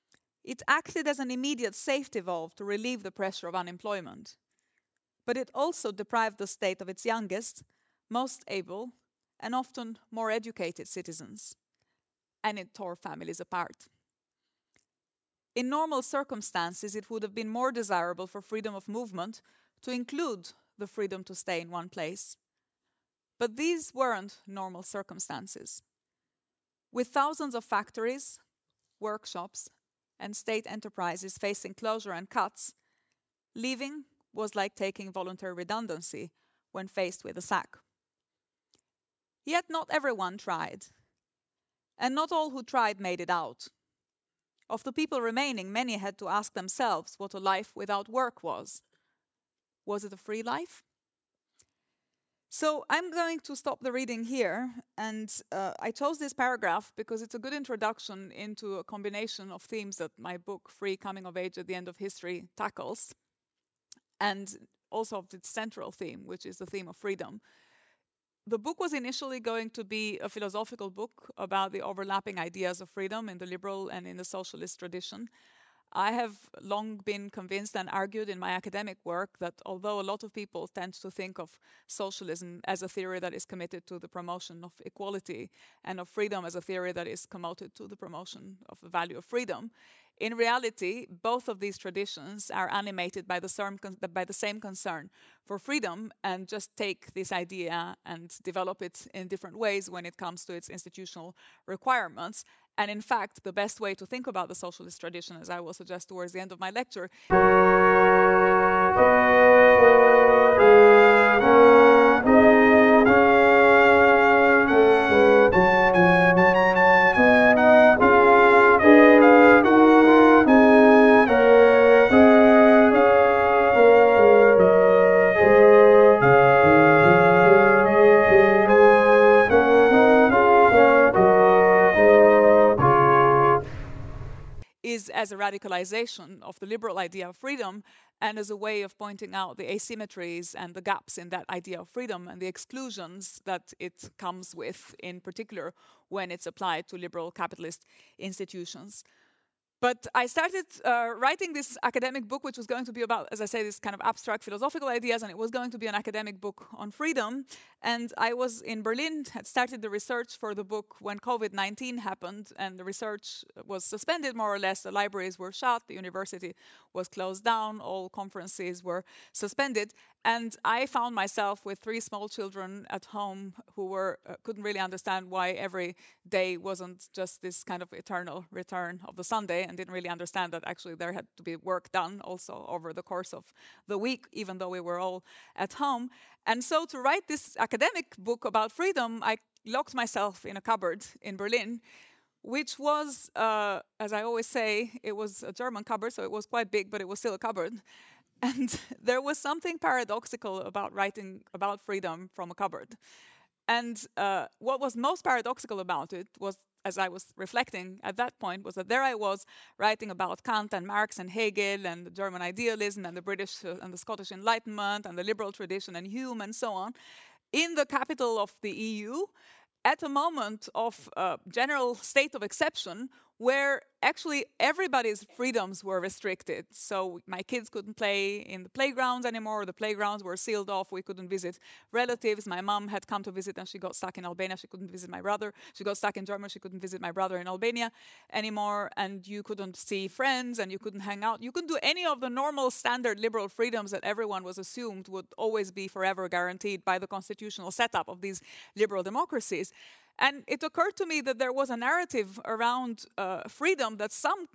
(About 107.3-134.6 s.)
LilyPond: <<
  \new Staff \with { instrumentName = "trumpet" } { \time 4/4 \tempo 4 = 73 cis''2 dis''2 | f''4 fis''4 dis''4 f''4~ | f''4 fis''4 a''8 gis''8 a''16 ais''16 a''8 | gis''8 fis''8 f''4 dis''8 f''8 fis''4 |
gis''4 fis''2 f''4~ | f''4 dis''2 f''4~ | f''4 dis''4 gis''4 fis''4 | f''4 dis''2 cis''4 | }
  \new Staff \with { instrumentName = "horn" } { \time 4/4 ais'2 b'2~ | b'4 ais'4 gis'2~ | gis'4 a'8 b'8 cis''2 | dis''4 gis'4 b'4 ais'4 |
gis'4 cis''4 dis''4 cis''4~ | cis''2 c''4 cis''4~ | cis''2 c''4 ais'4 | gis'8 cis''8 ais'4 c''4 gis'4 | }
  \new Staff \with { instrumentName = "trombone" } { \time 4/4 fis'1 | gis'4 cis'4 dis'4 cis'4~ | cis'2 fis'2~ | fis'8 dis'8 f'4 gis'4 fis'8 f'8 |
dis'4 ais'4 gis'2 | ais'2 gis'2~ | gis'2. cis'8 dis'8 | f'8 cis'8 fis'4 dis'4 f'4 | }
  \new Staff \with { instrumentName = "tuba" } { \time 4/4 fis2 b4 ais4 | gis4 ais4 c'4 cis'4~ | cis'4 a8 gis8 fis8 f8 fis4 | b4 cis'4 d'4 dis'4 |
c'4 ais4 c'4 cis'4 | ais8 gis8 fis4 gis4 cis8 dis8 | f8 g8 gis8 g8 gis4 ais8 c'8 | cis'8 ais8 fis4 gis4 cis4 | }
>>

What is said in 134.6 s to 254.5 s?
is as a radicalization of the liberal idea of freedom and as a way of pointing out the asymmetries and the gaps in that idea of freedom and the exclusions that it comes with, in particular when it's applied to liberal capitalist institutions. But I started uh, writing this academic book, which was going to be about, as I say, this kind of abstract philosophical ideas, and it was going to be an academic book on freedom. And I was in Berlin, had started the research for the book when COVID 19 happened, and the research was suspended more or less. The libraries were shut, the university was closed down, all conferences were suspended. And I found myself with three small children at home who were uh, couldn't really understand why every day wasn't just this kind of eternal return of the Sunday, and didn't really understand that actually there had to be work done also over the course of the week, even though we were all at home. And so to write this academic book about freedom, I locked myself in a cupboard in Berlin which was, uh, as I always say, it was a German cupboard, so it was quite big, but it was still a cupboard. And there was something paradoxical about writing about freedom from a cupboard. And uh, what was most paradoxical about it was, as I was reflecting at that point, was that there I was writing about Kant and Marx and Hegel and the German idealism and the British uh, and the Scottish Enlightenment and the liberal tradition and Hume and so on in the capital of the EU at a moment of uh, general state of exception where actually everybody's freedoms were restricted. So my kids couldn't play in the playgrounds anymore. The playgrounds were sealed off. We couldn't visit relatives. My mom had come to visit and she got stuck in Albania. She couldn't visit my brother. She got stuck in Germany. She couldn't visit my brother in Albania anymore. And you couldn't see friends and you couldn't hang out. You couldn't do any of the normal standard liberal freedoms that everyone was assumed would always be forever guaranteed by the constitutional setup of these liberal democracies. And it occurred to me that there was a narrative around uh, freedom that some